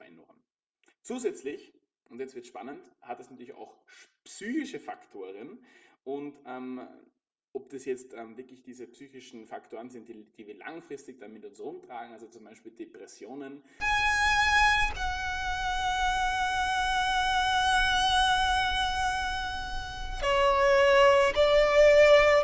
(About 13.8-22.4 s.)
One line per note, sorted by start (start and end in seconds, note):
13.80 14.91 G#5
14.96 20.22 F#5
20.22 21.33 C#5
21.35 22.43 D5